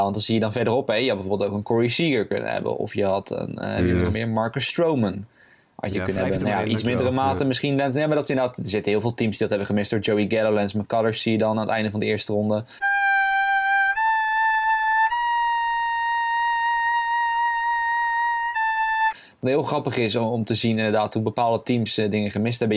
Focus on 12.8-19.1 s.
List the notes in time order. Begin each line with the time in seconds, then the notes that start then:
12.80 G5
13.95 A5
15.10 A#5
18.54 A5